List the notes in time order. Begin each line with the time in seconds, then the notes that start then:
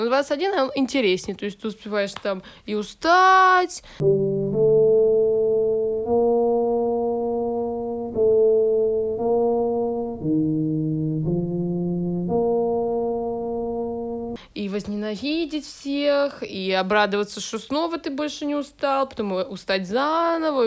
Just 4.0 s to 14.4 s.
4.00 G3
4.52 A3
6.05 A#3
8.14 A3
9.18 A#3
10.21 D#3
11.25 F3
12.28 A#3